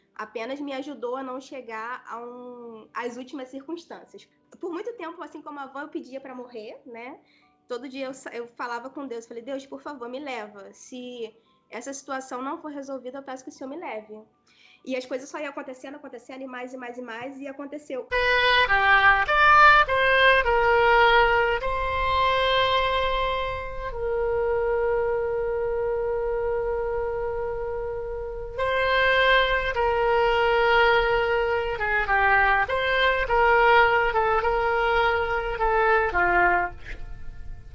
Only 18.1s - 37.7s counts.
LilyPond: \new Staff \with { instrumentName = "oboe" } { \time 4/4 \tempo 4 = 103 b'4 g'4 d''4 c''4 | ais'2 c''2~ | c''2 ais'2~ | ais'1~ |
ais'2 c''2 | ais'2.~ ais'8 gis'8 | g'4 c''4 ais'4. a'8 | ais'2 a'4 f'4 | }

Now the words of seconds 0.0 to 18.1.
Apenas me ajudou a não chegar a um, às últimas circunstâncias. Por muito tempo, assim como a avó, eu pedia para morrer, né? todo dia eu, eu falava com Deus, falei, Deus, por favor, me leva. Se essa situação não for resolvida, eu peço que o Senhor me leve. E as coisas só iam acontecendo, acontecendo, e mais, e mais, e mais, e aconteceu